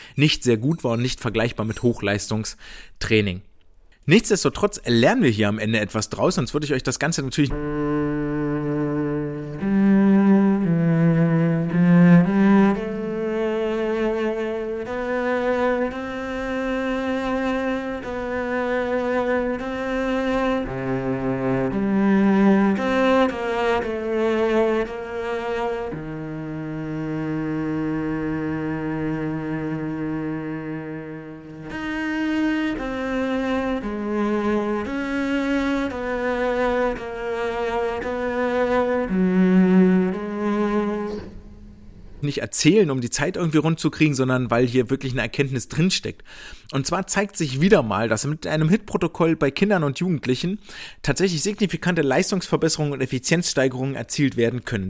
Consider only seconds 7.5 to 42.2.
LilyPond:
\new Staff \with { instrumentName = "cello" } { \time 4/4 \tempo 4 = 57 d2 g4 e4 | f8 g8 a2 b4 | c'2 b4. c'8~ | c'8 c4 g4 c'8 ais8 a8~ |
a8 ais4 dis2~ dis8~ | dis2. dis'4 | c'4 gis4 cis'4 b4 | ais4 b4 fis4 gis4 | }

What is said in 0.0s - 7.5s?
nicht sehr gut war und nicht vergleichbar mit Hochleistungstraining. Nichtsdestotrotz lernen wir hier am Ende etwas draus, sonst würde ich euch das Ganze natürlich